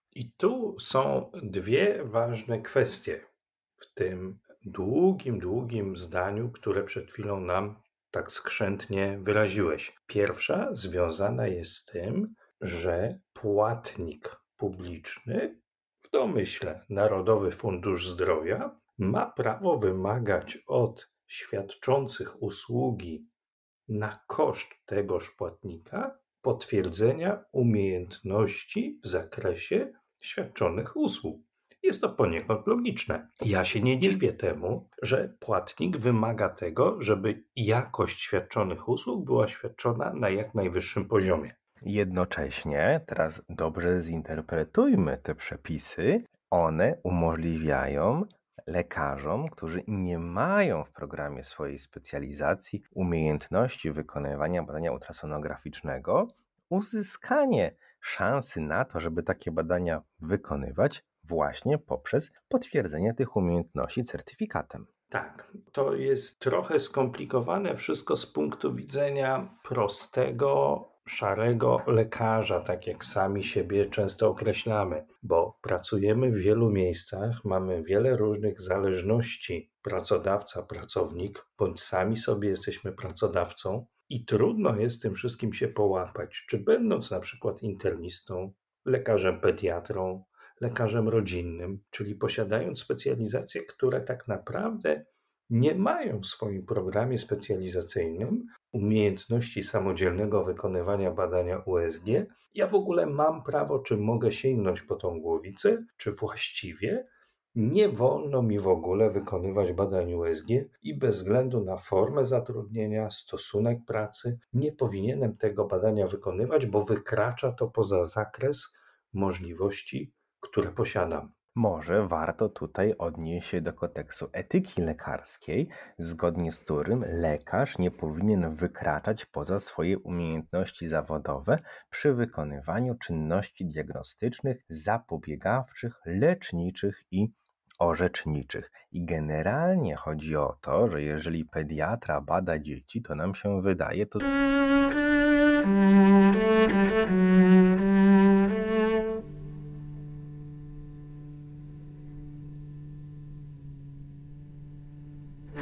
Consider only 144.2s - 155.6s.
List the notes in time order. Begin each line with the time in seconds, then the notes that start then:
144.20 C#4
144.92 D4
145.63 G3
146.33 A3
146.71 G3
146.89 A3
147.08 F#3
147.77 G3
148.48 A3
149.18 D3